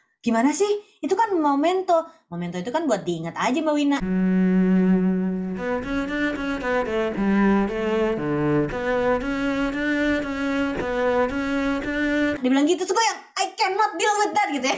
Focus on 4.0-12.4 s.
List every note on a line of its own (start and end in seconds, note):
4.00 5.57 F#3
5.57 5.83 B3
5.84 6.09 C#4
6.09 6.35 D4
6.36 6.61 C#4
6.61 6.86 B3
6.86 7.12 A3
7.16 7.68 G3
7.68 8.17 A3
8.17 8.69 D3
8.71 9.21 B3
9.21 9.72 C#4
9.72 10.22 D4
10.22 10.74 C#4
10.80 11.29 B3
11.29 11.81 C#4
11.84 12.36 D4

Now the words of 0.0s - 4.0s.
Gimana sih? Itu kan memento. Memento itu kan buat diingat aja Mbak Wina.